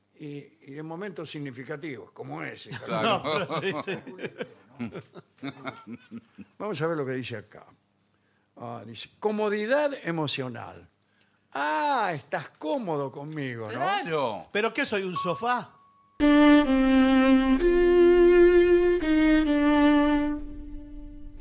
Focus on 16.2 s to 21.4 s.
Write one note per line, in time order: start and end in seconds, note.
16.20 16.65 D4
16.65 17.59 C4
17.59 19.00 F4
19.01 19.45 D#4
19.45 20.38 D4